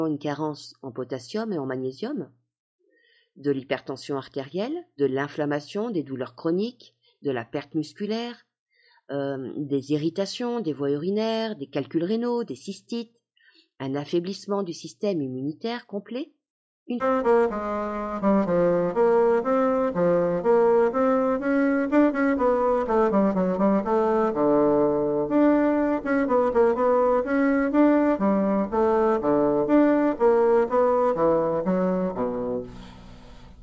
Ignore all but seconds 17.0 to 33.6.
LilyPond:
\new Staff \with { instrumentName = "bassoon" } { \time 4/4 \tempo 4 = 123 c'8 ais8 gis4. g8 f4 | ais4 c'4 f4 ais4 | c'4 cis'4 d'8 cis'8 b4 | a8 g8 fis8 g8 a4 d4~ |
d4 d'4. cis'8 b8 ais8 | b4 cis'4 d'4 g4 | a4 d4 d'4 ais4 | b4 e4 fis4 b,4 | }